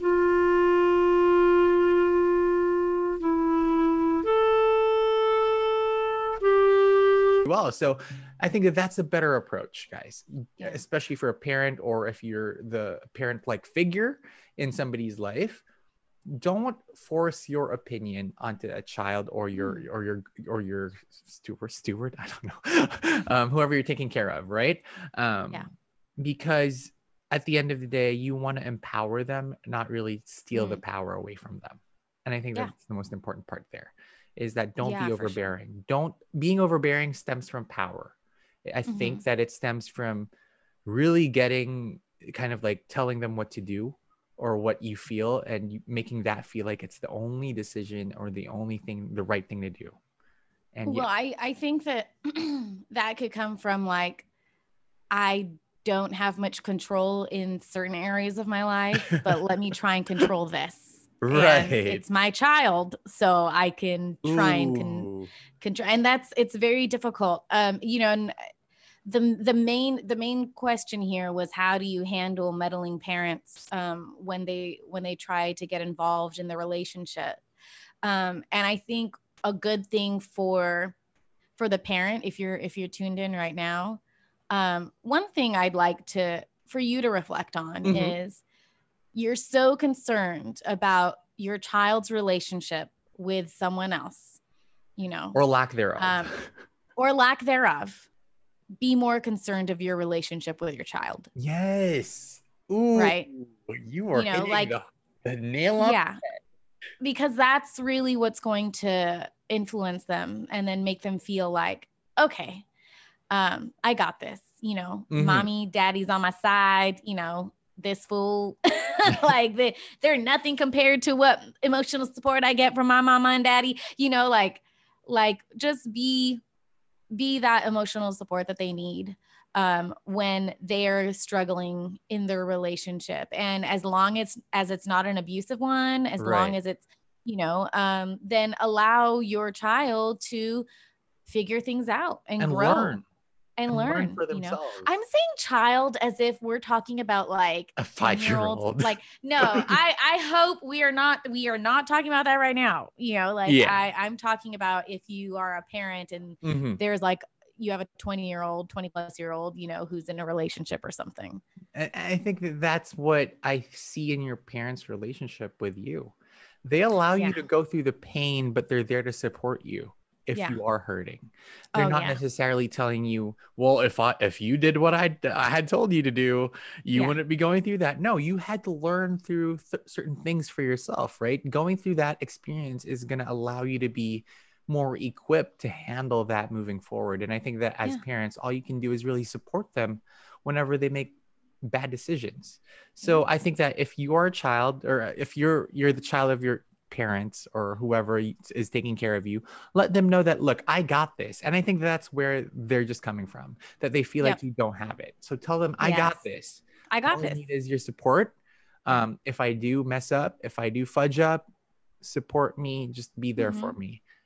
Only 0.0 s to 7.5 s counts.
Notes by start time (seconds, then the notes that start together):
0.00 F4
3.19 E4
4.24 A4
6.40 G4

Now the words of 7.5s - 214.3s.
well so i think that that's a better approach guys Yeah. especially for a parent or if you're the parent like figure in somebody's life don't force your opinion onto a child or your Mm. or your or your steward steward i don't know um, whoever you're taking care of right um Yeah. because at the end of the day you want to empower them not really steal the Mm. power away from them and i think Yeah. that's the most important part there is that don't Yeah, be for sure. overbearing don't being overbearing stems from power i Mm-hmm. think that it stems from really getting kind of like telling them what to do or what you feel and you, making that feel like it's the only decision or the only thing the right thing to do and well yeah i i think that that could come from like i don't have much control in certain areas of my life but let me try and control this right it's my child so i can try and con- Ooh. control and that's it's very difficult um you know and the the main the main question here was how do you handle meddling parents um when they when they try to get involved in the relationship um and i think a good thing for for the parent if you're if you're tuned in right now um one thing i'd like to for you to reflect on Mhm. is you're so concerned about your child's relationship with someone else you know. Or lack thereof. Um, or lack thereof. Be more concerned of your relationship with your child. Yes. Ooh, right. you are know, hitting like- the, the nail on yeah. because that's really what's going to influence them and then make them feel like, okay, um, I got this, you know, Mhm. mommy, daddy's on my side, you know, this fool. like they, they're nothing compared to what emotional support I get from my mama and daddy, you know, like, like just be, be that emotional support that they need um, when they're struggling in their relationship. And as long as as it's not an abusive one, as long as it's, you know, um, then allow your child to figure things out and, and grow learn and, learn. for you know. I'm saying child as if we're talking about like a five-year-old. Like, no, I I hope we are not we are not talking about that right now. You know, like Yeah. I I'm talking about if you are a parent and Mhm. there's like you have a 20 year old 20 plus year old you know who's in a relationship or something And I think that that's what I see in your parents' relationship with you. They allow Yeah. you to go through the pain, but they're there to support you if Yeah. you are hurting. They're Oh, not yeah. necessarily telling you, "Well, if I if you did what I I had told you to do, you Yeah. wouldn't be going through that." No, you had to learn through th- certain things for yourself, right? Going through that experience is going to allow you to be more equipped to handle that moving forward. And I think that as parents, all you can do is really support them whenever they make bad decisions. So mm-hmm. I think that if you are a child or if you're you're the child of your parents or whoever is taking care of you, let them know that look, I got this. And I think that's where they're just coming from, that they feel Yep. like you don't have it. So tell them I Yes. got this. i got this. All I need is your support. Um, if I do mess up, if I do fudge up, support me, just be there for me.